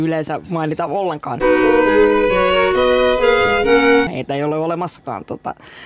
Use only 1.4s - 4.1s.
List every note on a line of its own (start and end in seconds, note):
1.40 1.60 B3
1.40 2.28 D#4
1.40 1.84 F#4
1.40 2.29 B4
1.63 1.85 A#3
1.85 2.29 G#3
1.85 2.08 G#4
2.08 2.51 B4
2.29 2.74 F#3
2.29 3.17 F#4
2.29 2.73 C#5
2.51 2.74 A#4
2.74 3.18 B3
2.74 3.62 B4
2.74 3.19 D#5
3.17 3.40 A#3
3.17 3.62 G#4
3.17 3.65 F5
3.43 3.65 G#3
3.62 4.07 A#3
3.62 4.07 C#4
3.62 4.07 A#4
3.62 4.07 F#5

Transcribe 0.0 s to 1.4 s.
yleensä mainita ollenkaan.